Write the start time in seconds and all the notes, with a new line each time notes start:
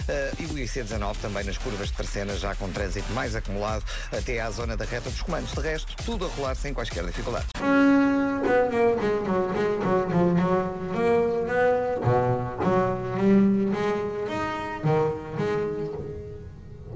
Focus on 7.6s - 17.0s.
7.60 C#4
8.46 B3
8.70 A#3
9.00 G#3
9.26 F#3
9.55 G#3
9.83 F#3
10.12 F3
10.38 F#3
10.94 A#3
11.47 B3
12.03 B2
12.63 F#3
13.17 G3
13.73 G#3
14.28 D#4
14.83 D#3
15.37 G#3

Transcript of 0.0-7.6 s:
Uh, e o IC19 também nas curvas de terceira, já com trânsito mais acumulado até à zona da reta dos comandos. De resto, tudo a rolar sem quaisquer dificuldades.